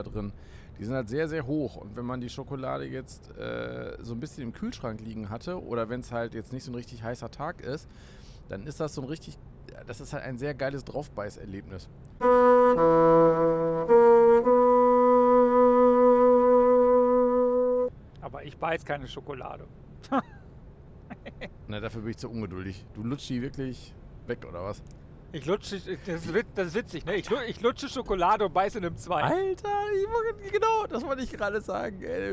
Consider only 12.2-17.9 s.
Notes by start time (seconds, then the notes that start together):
12.21 B3
12.75 E3
13.87 A#3
14.42 B3